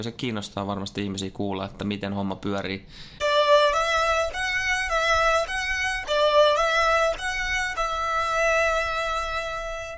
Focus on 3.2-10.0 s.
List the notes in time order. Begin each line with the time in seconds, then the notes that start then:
3.20 D5
3.73 E5
4.33 F#5
4.89 E5
5.47 F#5
6.07 D5
6.56 E5
7.18 F#5
7.76 E5